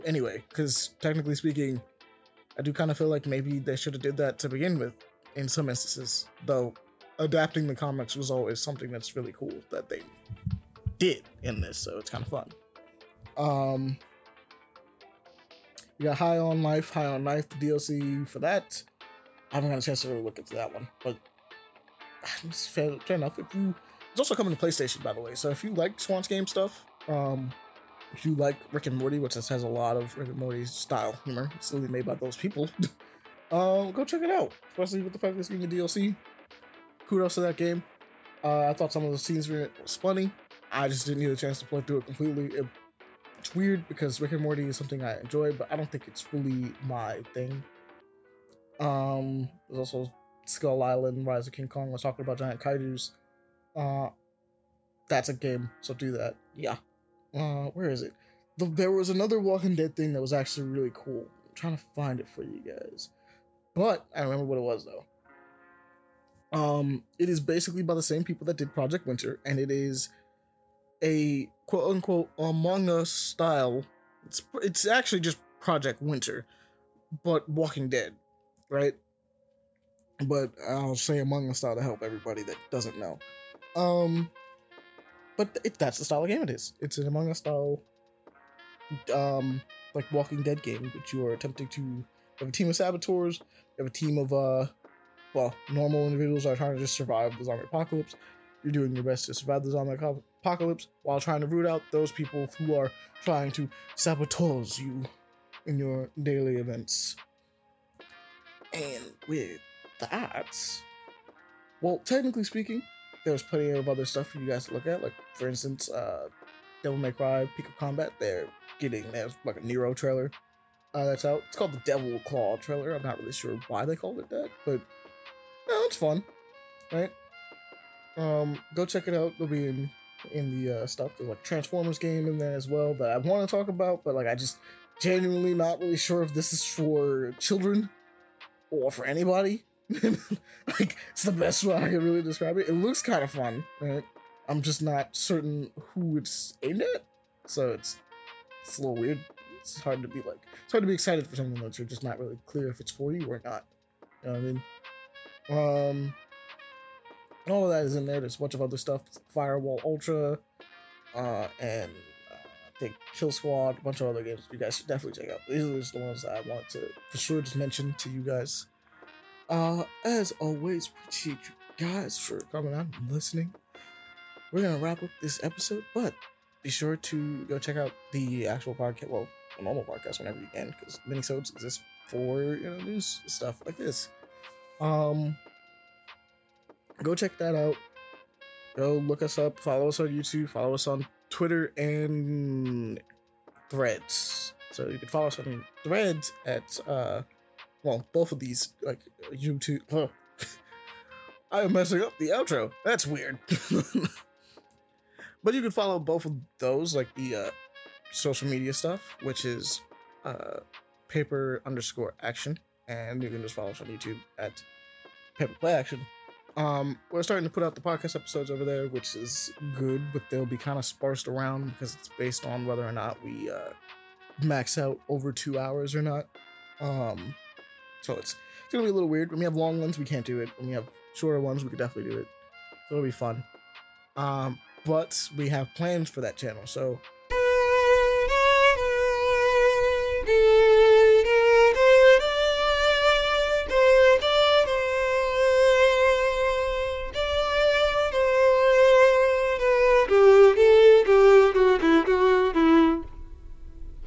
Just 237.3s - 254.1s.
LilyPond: \new Staff \with { instrumentName = "violin" } { \time 4/4 \tempo 4 = 122 b'2 cis''4 b'4~ | b'2 a'2 | ais'4 c''4 d''2~ | d''4 c''4 d''4 c''4~ |
c''1 | d''2 c''2~ | c''4 b'4 g'4 a'4 | g'4 fis'8 e'8 fis'4 e'4 | }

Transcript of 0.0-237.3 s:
anyway. Because technically speaking, I do kind of feel like maybe they should have did that to begin with in some instances. Though adapting the comics was always something that's really cool that they did in this, so it's kind of fun. Um, you got High on Life, High on Life, the DLC for that. I haven't got a chance to really look into that one, but it's fair, fair enough. If you, it's also coming to PlayStation, by the way. So if you like Squanch game stuff, um, if you like Rick and Morty, which has a lot of Rick and Morty style humor, it's literally made by those people. um, go check it out. Especially with the fact that it's getting a DLC. Kudos to that game. Uh, I thought some of the scenes were was funny. I just didn't get a chance to play through it completely. It, it's weird because Rick and Morty is something I enjoy, but I don't think it's fully my thing. Um, there's also Skull Island, Rise of King Kong was talking about giant kaijus. Uh, that's a game, so do that. Yeah. Uh, where is it? The, there was another Walking Dead thing that was actually really cool. I'm trying to find it for you guys, but I remember what it was though. Um, it is basically by the same people that did Project Winter, and it is a quote unquote Among Us style. It's it's actually just Project Winter, but Walking Dead, right? But I'll say Among Us style to help everybody that doesn't know. Um, but it, that's the style of game it is. It's an Among Us style, um, like Walking Dead game, which you are attempting to have a team of saboteurs, you have a team of uh well, normal individuals are trying to just survive the zombie apocalypse. You're doing your best to survive the zombie apocalypse while trying to root out those people who are trying to sabotage you in your daily events. And with that, well, technically speaking, there's plenty of other stuff for you guys to look at. Like, for instance, uh, Devil May Cry Peak of Combat. They're getting there's like a Nero trailer uh, that's out. It's called the Devil Claw trailer. I'm not really sure why they called it that, but yeah, fun, right? Um, go check it out. It'll be in in the uh, stuff. There's like Transformers game in there as well that I want to talk about, but like I just genuinely not really sure if this is for children or for anybody. like it's the best way I can really describe it. It looks kind of fun, right? I'm just not certain who it's aimed at, so it's it's a little weird. It's hard to be like it's hard to be excited for something that you're just not really clear if it's for you or not. You know what I mean? Um, all of that is in there. There's a bunch of other stuff. Firewall Ultra, uh, and uh, I think Kill Squad, a bunch of other games you guys should definitely check out. These are just the ones that I want to for sure just mention to you guys. Uh, as always, appreciate you guys for coming out and listening. We're gonna wrap up this episode, but be sure to go check out the actual podcast. Well, a normal podcast whenever you can, because minisodes exist for you know news stuff like this. Um, go check that out. Go look us up. Follow us on YouTube. Follow us on Twitter and Threads. So you can follow us on Threads at uh well, both of these, like YouTube. Huh. I am messing up the outro. That's weird. but you can follow both of those, like the uh, social media stuff, which is uh, paper underscore action, and you can just follow us on YouTube at paper play action. Um, we're starting to put out the podcast episodes over there, which is good, but they'll be kind of sparsed around because it's based on whether or not we uh, max out over two hours or not. Um, so it's, it's gonna be a little weird. When we have long ones, we can't do it. When we have shorter ones, we could definitely do it. So it'll be fun. Um, but we have plans for that channel, so